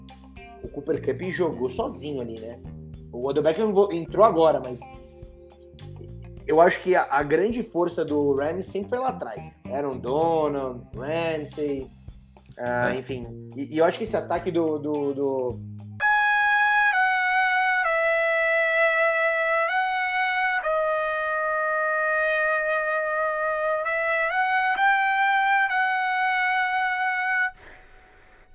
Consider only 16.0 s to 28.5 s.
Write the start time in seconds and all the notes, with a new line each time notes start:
16.00 G#5
16.92 F#5
17.84 E5
19.68 F#5
20.62 D#5
23.85 E5
24.30 F#5
24.77 G5
25.69 F#5